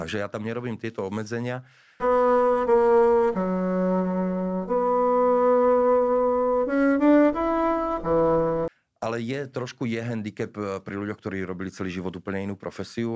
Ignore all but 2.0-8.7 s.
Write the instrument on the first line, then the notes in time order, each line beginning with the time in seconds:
bassoon
2.00 B3
2.66 A#3
3.34 F#3
4.66 B3
6.66 C#4
6.99 D4
7.33 E4
8.03 E3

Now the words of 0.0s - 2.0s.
Takže ja tam nerobím tieto obmedzenia,